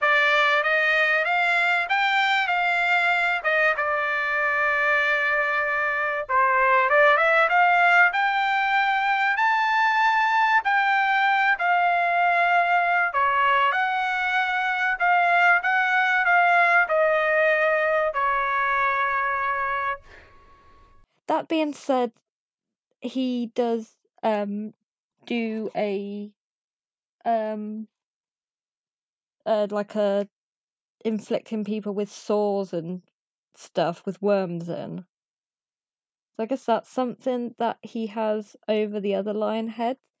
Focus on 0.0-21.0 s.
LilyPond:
\new Staff \with { instrumentName = "trumpet" } { \time 4/4 \tempo 4 = 96 d''4 dis''4 f''4 g''4 | f''4. dis''8 d''2~ | d''2 c''4 d''8 e''8 | f''4 g''2 a''4~ |
a''4 g''4. f''4.~ | f''4 cis''4 fis''2 | f''4 fis''4 f''4 dis''4~ | dis''4 cis''2. | }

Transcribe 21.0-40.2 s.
That being said, he does um do a um uh like a inflicting people with sores and stuff with worms in. So I guess that's something that he has over the other lion head.